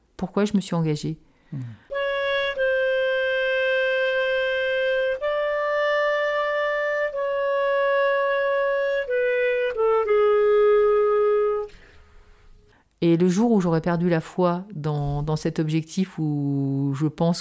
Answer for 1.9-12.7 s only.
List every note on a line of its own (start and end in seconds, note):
1.90 2.55 C#5
2.56 5.17 C5
5.20 7.12 D5
7.12 9.07 C#5
9.07 9.72 B4
9.74 10.05 A4
10.05 11.68 G#4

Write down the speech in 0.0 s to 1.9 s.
pourquoi je me suis engagée? Hmm.